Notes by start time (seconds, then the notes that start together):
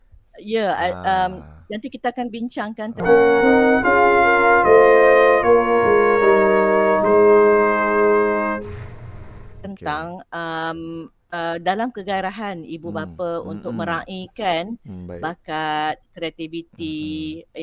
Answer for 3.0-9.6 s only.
3.00 A#3 C#4 A#4 F#5
3.41 C4 D#4
3.82 C#4 F4 G#4 F5
4.23 A#4
4.63 A3 C5 D#5
5.41 A#3 A#4 C#5
5.84 G#3
6.20 G3 D#4
7.01 G#3 G#4 C5